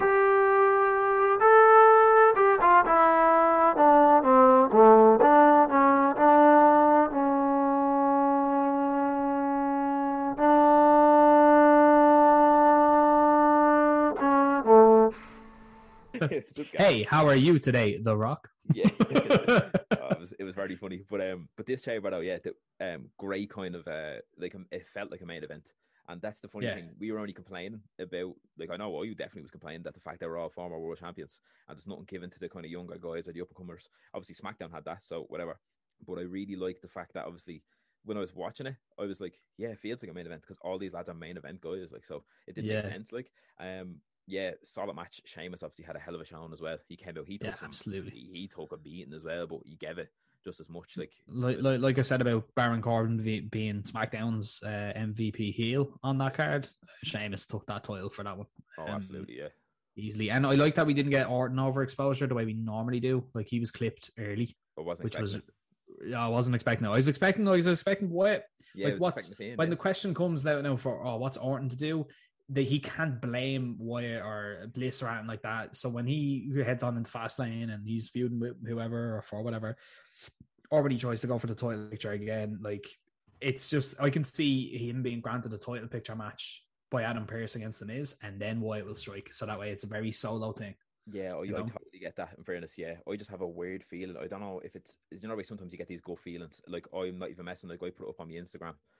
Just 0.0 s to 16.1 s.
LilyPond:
\new Staff \with { instrumentName = "trombone" } { \time 4/4 \tempo 4 = 127 g'2. a'4~ | a'4 g'8 f'8 e'2 | d'4 c'4 a4 d'4 | cis'4 d'2 cis'4~ |
cis'1~ | cis'2 d'2~ | d'1~ | d'2 cis'4 a4 | }